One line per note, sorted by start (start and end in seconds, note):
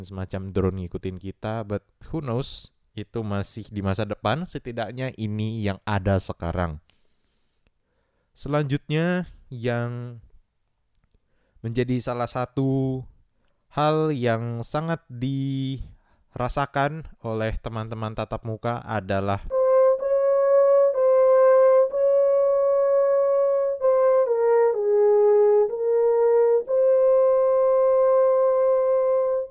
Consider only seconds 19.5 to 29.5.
19.50 19.98 C5
19.99 20.94 C#5
20.94 21.89 C5
21.90 23.80 C#5
23.80 24.26 C5
24.26 24.73 A#4
24.73 25.69 G#4
25.69 26.64 A#4
26.67 29.51 C5